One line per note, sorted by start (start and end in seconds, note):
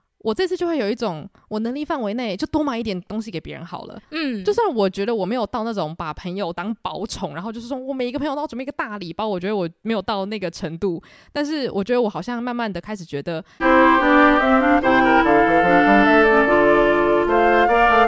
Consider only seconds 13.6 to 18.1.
13.60 13.99 C4
13.60 13.99 E4
13.60 14.81 G4
13.60 14.01 C5
13.99 14.40 B3
13.99 14.40 D4
13.99 14.40 D5
14.40 14.80 C4
14.40 14.60 C4
14.40 14.60 E5
14.60 14.80 D4
14.60 14.80 F5
14.81 15.22 C3
14.81 15.63 E4
14.81 15.02 C5
14.81 15.24 G5
15.04 15.23 A#4
15.23 15.44 D3
15.23 17.28 A4
15.23 16.05 F5
15.46 15.62 E3
15.62 15.82 F3
15.62 16.27 D4
15.86 16.06 G3
16.05 16.45 A3
16.05 16.23 E5
16.23 16.47 C#4
16.23 17.25 D5
16.45 17.26 D3
16.45 17.69 F4
17.26 17.66 A3
17.26 17.67 C5
17.26 18.07 F5
17.67 17.88 A#3
17.67 18.07 A#4
17.67 18.07 D5
17.89 18.07 A3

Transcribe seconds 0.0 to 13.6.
我这次就会有一种，我能力范围内就多买一点东西给别人好了。嗯，就算我觉得我没有到那种把朋友当宝宠，然后就是说我每一个朋友都要准备一个大礼包，我觉得我没有到那个程度。但是我觉得我好像慢慢的开始觉得，